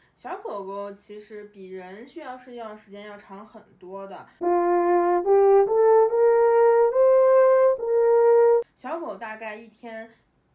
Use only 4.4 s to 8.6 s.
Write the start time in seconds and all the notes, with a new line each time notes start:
4.41 F4
5.24 G4
5.67 A4
6.09 A#4
6.92 C5
7.78 A#4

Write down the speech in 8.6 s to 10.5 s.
小狗大概一天，